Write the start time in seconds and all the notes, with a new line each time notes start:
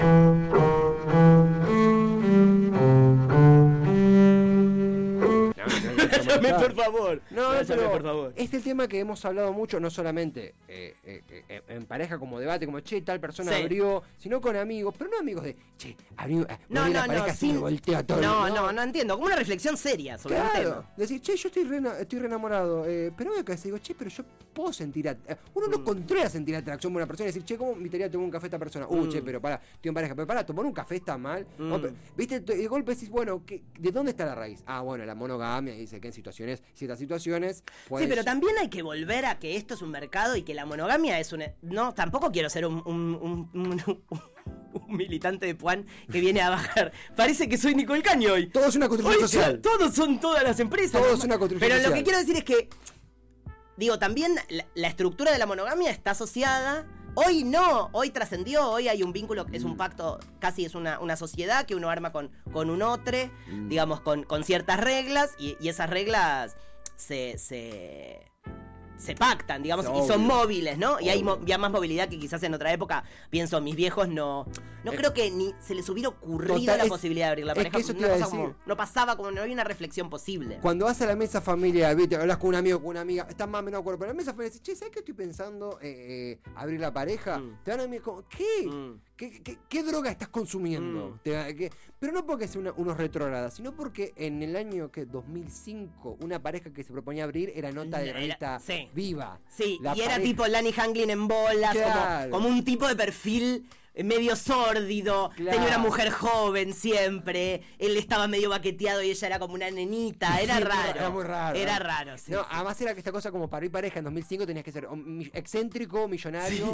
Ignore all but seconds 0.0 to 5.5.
0.00 E3
0.57 D#3
1.10 E3
1.67 A3
2.21 G3
2.75 C3
3.31 D3
3.84 G3
5.24 A3